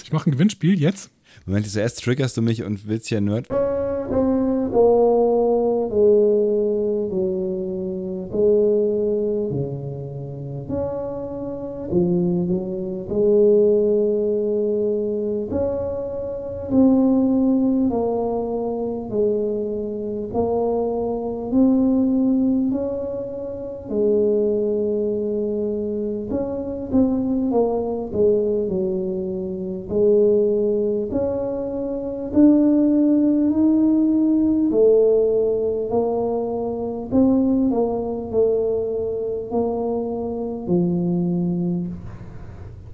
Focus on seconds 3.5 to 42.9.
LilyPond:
\new Staff \with { instrumentName = "tuba" } { \time 4/4 \tempo 4 = 50 cis'8 c'8 ais4 gis4 fis4 | gis4 cis4 cis'4 f8 fis8 | gis2 cis'4 c'4 | ais4 gis4 ais4 c'4 |
cis'4 gis2 cis'8 c'8 | ais8 gis8 fis4 gis4 cis'4 | d'4 dis'4 a4 ais4 | c'8 ais8 a4 ais4 f4 | }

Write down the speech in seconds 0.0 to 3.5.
Ja. Ich mache ein Gewinnspiel jetzt. Moment, zuerst triggerst du mich und willst ja Nerd.